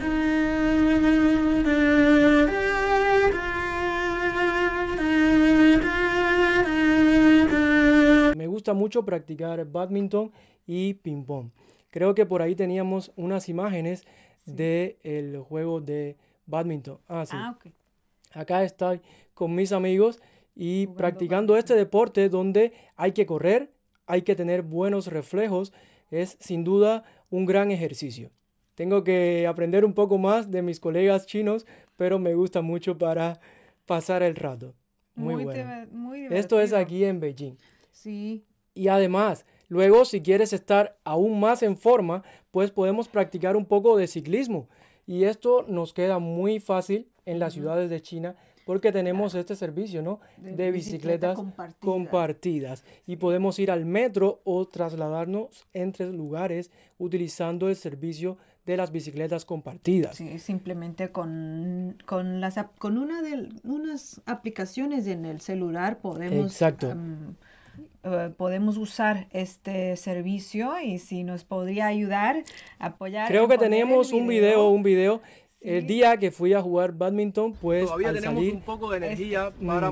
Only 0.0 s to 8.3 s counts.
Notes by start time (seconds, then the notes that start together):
0.00 D#4
1.64 D4
2.47 G4
3.31 F4
4.97 D#4
5.82 F4
6.64 D#4
7.50 D4